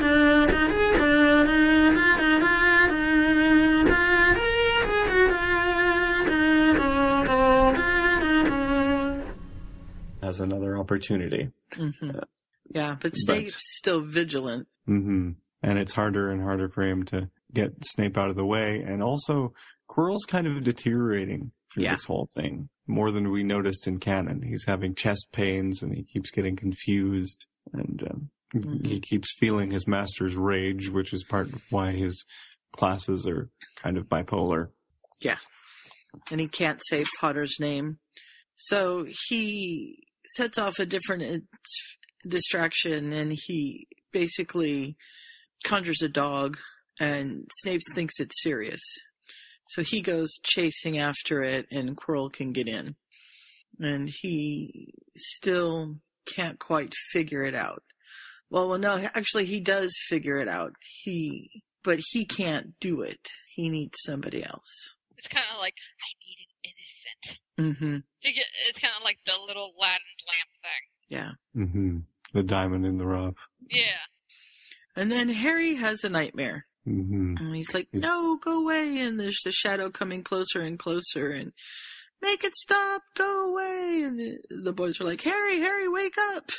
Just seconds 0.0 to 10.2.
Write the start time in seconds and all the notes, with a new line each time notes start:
0.00 D4
0.51 D#4
0.70 G#4
0.99 D4
1.46 D#4
1.95 F4
2.18 D#4
2.41 F4
2.89 D#4
3.89 F4
4.35 A#4
4.83 G#4
5.08 F#4
5.29 F4
6.28 D#4
6.77 C#4
7.26 C4
7.76 F4
8.21 D#4
8.48 C#4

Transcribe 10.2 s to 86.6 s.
has another opportunity. hmm Yeah, but Snape's still vigilant. Mm-hmm. And it's harder and harder for him to get Snape out of the way, and also Quirrell's kind of deteriorating through Yeah. this whole thing more than we noticed in canon. He's having chest pains, and he keeps getting confused, and um, Mhm. he keeps feeling his master's rage, which is part of why his classes are kind of bipolar. Yeah. And he can't say Potter's name. So he sets off a different distraction and he basically conjures a dog and Snape thinks it's serious. So he goes chasing after it and Quirrell can get in. And he still can't quite figure it out. Well, well, no, actually he does figure it out. He, but he can't do it. He needs somebody else. It's kind of like I need an innocent. Mm-hmm. To get, it's kind of like the little Aladdin's lamp thing. Yeah. hmm The diamond in the rough. Yeah. And then Harry has a nightmare. hmm And he's like, He's- no, go away. And there's the shadow coming closer and closer and make it stop, go away. And the, the boys are like, Harry, Harry, wake up.